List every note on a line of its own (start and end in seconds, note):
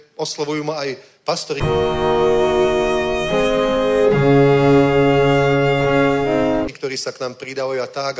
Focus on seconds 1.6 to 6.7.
1.60 3.31 D#3
1.60 3.29 A#3
1.60 3.28 F#4
1.60 4.10 D#5
3.28 4.12 G#3
3.28 4.13 C4
3.28 6.66 G#4
4.11 5.81 C#3
4.11 6.24 C#4
4.11 6.65 F5
5.84 6.25 C#4
6.24 6.68 C4
6.24 6.66 D#4